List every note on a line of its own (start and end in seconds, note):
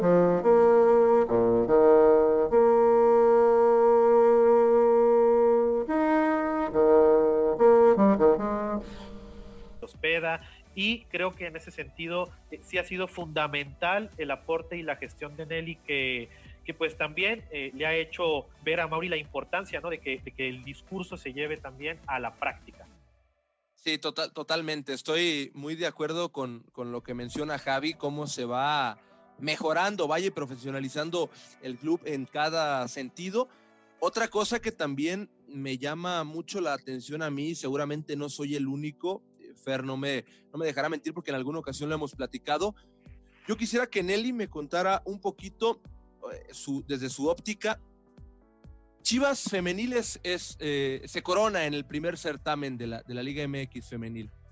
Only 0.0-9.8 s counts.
0.00 0.42 F3
0.42 1.26 A#3
1.27 1.66 A#2
1.66 2.49 D#3
2.49 5.85 A#3
5.87 6.71 D#4
6.72 7.56 D#3
7.57 7.96 A#3
7.96 8.17 G3
8.18 8.37 D#3
8.37 8.79 G#3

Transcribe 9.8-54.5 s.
hospeda, y creo que en ese sentido eh, sí ha sido fundamental el aporte y la gestión de Nelly que, que pues también le ha hecho ver a Mauri la importancia ¿no? de, que, de que el discurso se lleve también a la práctica. Sí, total, totalmente. Estoy muy de acuerdo con, con, lo que menciona Javi, cómo se va mejorando, vaya profesionalizando el club en cada sentido. Otra cosa que también me llama mucho la atención a mí, seguramente no soy el único, Fer no me, no me dejará mentir porque en alguna ocasión lo hemos platicado. Yo quisiera que Nelly me contara un poquito eh, desde su óptica Chivas Femeniles es, eh, se corona en el primer certamen de la, de la Liga MX femenil,